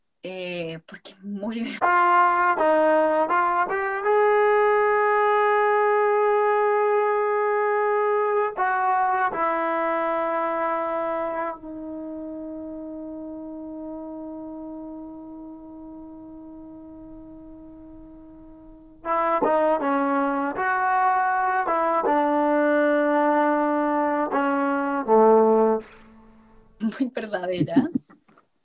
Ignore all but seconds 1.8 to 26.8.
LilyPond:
\new Staff \with { instrumentName = "trombone" } { \time 4/4 \tempo 4 = 80 f'4 dis'4 f'8 g'8 gis'4~ | gis'1~ | gis'4 fis'4 e'2~ | e'4 dis'2.~ |
dis'1~ | dis'2. e'8 dis'8 | cis'4 fis'4. e'8 d'4~ | d'2 cis'4 a4 | }